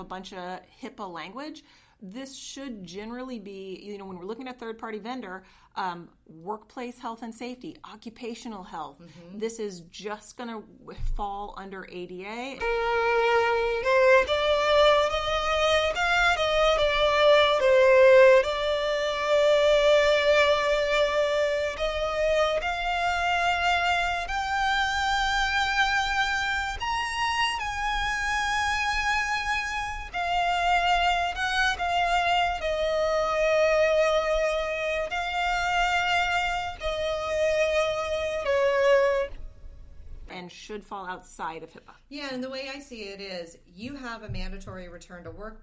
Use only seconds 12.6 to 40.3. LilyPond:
\new Staff \with { instrumentName = "violin" } { \time 4/4 \tempo 4 = 72 ais'4. c''8 d''4 dis''4 | f''8 dis''8 d''4 c''4 d''4~ | d''2. dis''4 | f''2 g''2~ |
g''4 ais''4 gis''2~ | gis''4 f''4. fis''8 f''4 | dis''2. f''4~ | f''4 dis''2 cis''4 | }